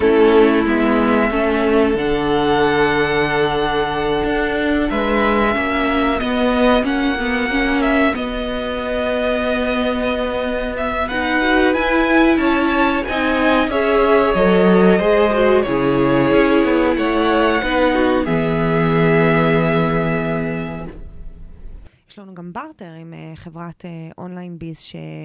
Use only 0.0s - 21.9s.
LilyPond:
<<
  \new Staff \with { instrumentName = "violin" } { \time 4/4 \tempo 4 = 92 a'4 e''2 fis''4~ | fis''2.~ fis''8 e''8~ | e''4. dis''4 fis''4. | e''8 dis''2.~ dis''8~ |
dis''8 e''8 fis''4 gis''4 a''4 | gis''4 e''4 dis''2 | cis''2 fis''2 | e''1 | }
  \new Staff \with { instrumentName = "violin" } { \time 4/4 e'2 a'2~ | a'2.~ a'8 b'8~ | b'8 fis'2.~ fis'8~ | fis'1~ |
fis'4 b'2 cis''4 | dis''4 cis''2 c''4 | gis'2 cis''4 b'8 fis'8 | gis'1 | }
  \new Staff \with { instrumentName = "viola" } { \time 4/4 cis'4 b4 cis'4 d'4~ | d'1~ | d'8 cis'4 b4 cis'8 b8 cis'8~ | cis'8 b2.~ b8~ |
b4. fis'8 e'2 | dis'4 gis'4 a'4 gis'8 fis'8 | e'2. dis'4 | b1 | }
  \new Staff \with { instrumentName = "cello" } { \time 4/4 a4 gis4 a4 d4~ | d2~ d8 d'4 gis8~ | gis8 ais4 b4 ais4.~ | ais8 b2.~ b8~ |
b4 dis'4 e'4 cis'4 | c'4 cis'4 fis4 gis4 | cis4 cis'8 b8 a4 b4 | e1 | }
>>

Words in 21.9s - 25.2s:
יש לנו גם בארטר עם חברת אונליין ביז